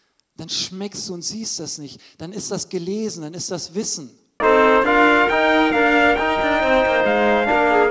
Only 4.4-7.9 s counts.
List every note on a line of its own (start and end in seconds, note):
4.40 4.82 C4
4.40 4.84 D#4
4.40 4.84 A4
4.40 4.85 C5
4.82 5.26 D4
4.82 5.29 F4
4.82 6.59 A#4
4.82 5.29 F5
5.29 5.71 D#4
5.29 5.73 D#4
5.29 5.72 G5
5.71 6.15 A#3
5.71 6.17 D4
5.71 6.15 F5
6.15 6.40 D#4
6.15 7.45 D#4
6.15 7.03 G5
6.42 6.63 D4
6.61 6.85 C4
6.61 7.48 C5
6.86 7.04 A#3
7.04 7.48 G#3
7.04 7.90 F5
7.45 7.88 D4
7.45 7.70 A#4
7.51 7.90 A#3
7.70 7.90 G#4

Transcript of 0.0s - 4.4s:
dann schmeckst du und siehst das nicht. Dann ist das gelesen, dann ist das Wissen.